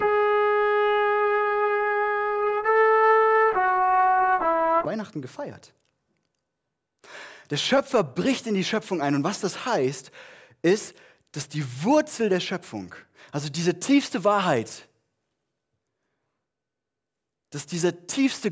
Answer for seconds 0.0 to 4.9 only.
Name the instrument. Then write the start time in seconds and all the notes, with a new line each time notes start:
trombone
0.00 G#4
2.64 A4
3.54 F#4
4.40 E4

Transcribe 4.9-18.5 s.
Weihnachten gefeiert. Der Schöpfer bricht in die Schöpfung ein. Und was das heißt, ist, dass die Wurzel der Schöpfung, also diese tiefste Wahrheit, dass dieser tiefste